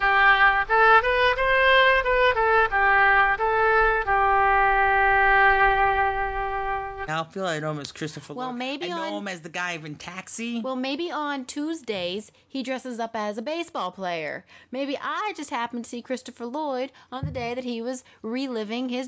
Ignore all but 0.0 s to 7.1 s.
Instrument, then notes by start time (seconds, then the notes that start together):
oboe
0.00 G4
0.69 A4
1.02 B4
1.36 C5
2.04 B4
2.34 A4
2.70 G4
3.38 A4
4.05 G4